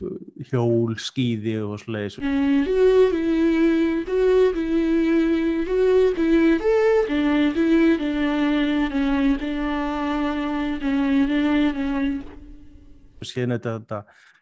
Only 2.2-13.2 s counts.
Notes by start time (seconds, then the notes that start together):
2.20 C#4
2.66 F#4
3.11 E4
4.07 F#4
4.54 E4
5.66 F#4
6.16 E4
6.60 A4
7.08 D4
7.55 E4
7.98 D4
8.90 C#4
9.40 D4
10.81 C#4
11.27 D4
11.73 C#4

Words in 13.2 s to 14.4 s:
Og síðan þetta, þetta